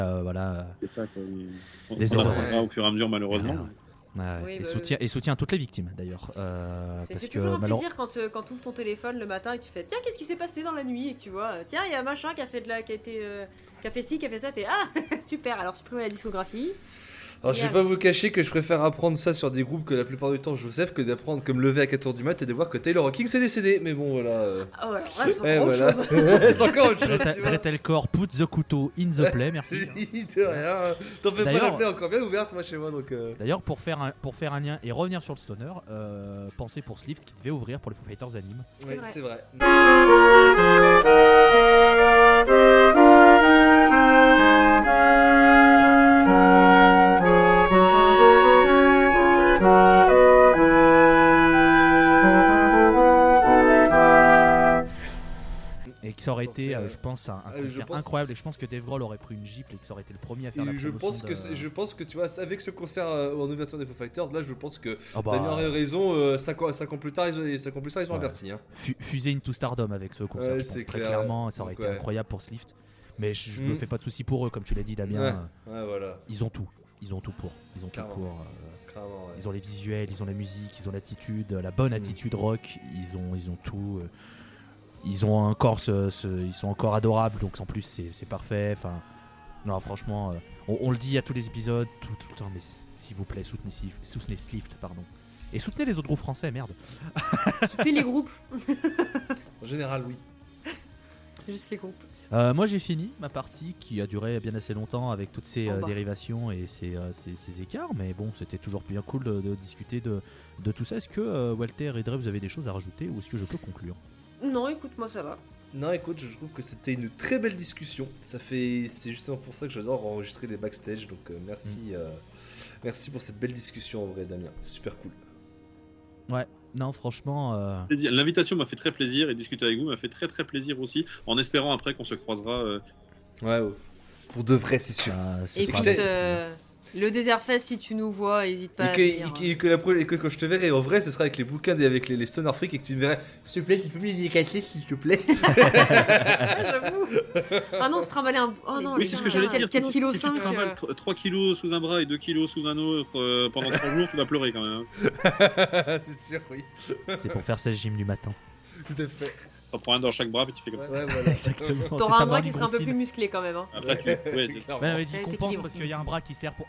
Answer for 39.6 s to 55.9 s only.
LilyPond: <<
  \new Staff \with { instrumentName = "flute" } { \time 4/4 \tempo 4 = 126 cis''2 gis''4 fis''4 | f''2 dis''4 f''4 | g''2 gis''4 f''4~ | f''2 fis''2 |
gis''4 ais''2 gis''4~ | gis''4 fis''4 dis''4 gis''4~ | gis''4 g''2. | fis''4. e''2~ e''8 | }
  \new Staff \with { instrumentName = "oboe" } { \time 4/4 gis'4 ais'4 c''8 d''8 dis''4~ | dis''4 d''4 c''4 ais'4~ | ais'4 c''2 gis'4~ | gis'2 ais'2 |
cis''1~ | cis''8 b'8 ais'4 b'2~ | b'1~ | b'4 a'4 g'2 | }
  \new Staff \with { instrumentName = "clarinet" } { \time 4/4 f'4. fis'8 gis'4 ais'4~ | ais'2 g'4 f'4 | dis'2. cis'4~ | cis'1 |
gis'4 fis'2. | f'4 fis'2 e'4~ | e'1~ | e'4 dis'4 b2 | }
  \new Staff \with { instrumentName = "bassoon" } { \time 4/4 cis'8 c'8 ais4 f4 dis4 | ais2 c'4 d'4 | dis'4 c'4 gis4 cis'4~ | cis'4 cis4 fis2 |
f4 fis8 gis8 ais8 b8 cis'4 | cis4 fis4 b4 e4~ | e2~ e8 fis8 gis8 a8 | b4 b,4 e2 | }
>>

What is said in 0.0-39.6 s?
Euh, voilà. C'est ça. Quoi. On, on au fur et à mesure, malheureusement. et, bah, soutien, et soutien à toutes les victimes d'ailleurs. Euh, c'est toujours un plaisir quand, euh, quand tu ouvres ton téléphone le matin et que tu fais Tiens, qu'est-ce qui s'est passé dans la nuit? Et tu vois, tiens, il y a un machin qui a fait, de la, qui a, été, qui a fait ci, qui a fait ça. T'es Ah, super, alors supprimer la discographie. Alors, je vais pas vous cacher que je préfère apprendre ça sur des groupes que la plupart du temps Joseph que d'apprendre comme lever à 4h du mat et de voir que Taylor Hawkins s'est décédé. Mais bon, voilà. Ah ouais, c'est encore, autre chose. c'est encore autre chose. Core, put the couteau in the play, merci. de rien. T'en fais pas la play encore bien ouverte, moi, chez moi. donc. Euh. D'ailleurs, pour, faire un, pour faire un lien et revenir sur le stoner, euh, pensez pour Slift qui devait ouvrir pour les Foo Fighters Anime. Oui, c'est vrai.